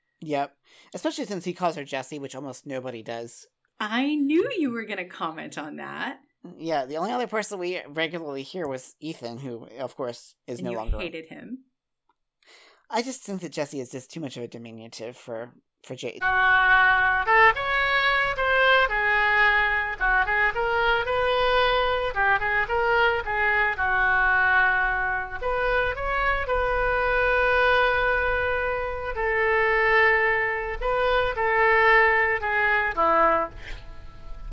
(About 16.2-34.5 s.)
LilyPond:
\new Staff \with { instrumentName = "oboe" } { \time 4/4 \tempo 4 = 111 fis'2 a'8 cis''4. | c''4 gis'2 fis'8 gis'8 | ais'4 b'2 g'8 gis'8 | ais'4 gis'4 fis'2~ |
fis'4 b'4 cis''4 b'4~ | b'1 | a'2. b'4 | a'2 gis'4 e'4 | }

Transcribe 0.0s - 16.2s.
Yep. Especially since he calls her Jessie, which almost nobody does. I knew you were going to comment on that. Yeah. The only other person we regularly hear was Ethan, who, of course, is and no you longer. hated him. I just think that Jessie is just too much of a diminutive for for J.